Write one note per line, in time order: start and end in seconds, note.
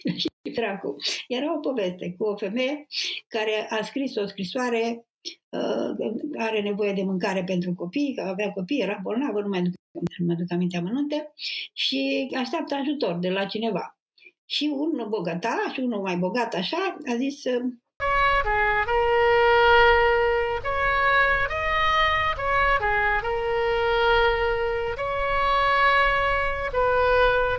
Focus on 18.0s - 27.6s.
18.00 18.43 C#5
18.44 18.86 G#4
18.86 20.60 A#4
20.64 21.49 C#5
21.49 22.36 D#5
22.37 22.80 C#5
22.80 23.23 G#4
23.23 24.96 A#4
24.96 26.70 C#5
26.73 27.59 B4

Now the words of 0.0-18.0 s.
și dracu. Era o poveste cu o femeie care a scris o scrisoare uh, are nevoie de mâncare pentru copii, că avea copii, era bolnavă, nu mai duc, nu mai duc aminte amănunte, și așteaptă ajutor de la cineva. Și un bogătaș, unul mai bogat așa, a zis,